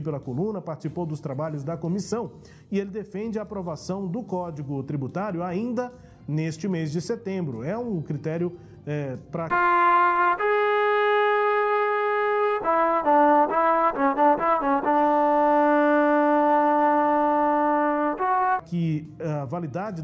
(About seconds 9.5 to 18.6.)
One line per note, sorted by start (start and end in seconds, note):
9.50 10.38 F4
10.38 12.61 G#4
12.63 13.04 E4
13.04 13.49 D4
13.50 13.94 E4
13.94 14.15 C#4
14.15 14.38 D4
14.38 14.60 E4
14.60 14.83 C#4
14.84 18.17 D4
18.18 18.59 F#4